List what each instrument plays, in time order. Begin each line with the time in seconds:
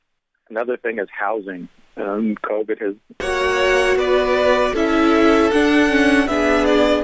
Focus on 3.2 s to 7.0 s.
3.20 cello A#3, viola F#4, violin C#5 F#5
3.95 cello B3, violin B4 D5
4.72 cello C#4, viola E4, violin A4 E5
5.50 viola D4, cello D4, violin F#5
5.89 viola C#4
6.26 cello B3, viola D4, violin G#4 E5
6.65 violin D5